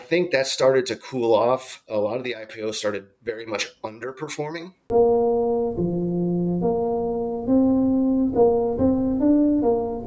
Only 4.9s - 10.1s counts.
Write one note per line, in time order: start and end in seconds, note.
4.90 5.76 A#3
5.77 6.61 F3
6.61 7.47 A#3
7.47 8.32 C4
8.34 8.77 A#3
8.78 9.19 C4
9.19 9.62 D4
9.62 10.05 A#3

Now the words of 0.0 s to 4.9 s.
think that started to cool off. A lot of the IPOs started very much underperforming.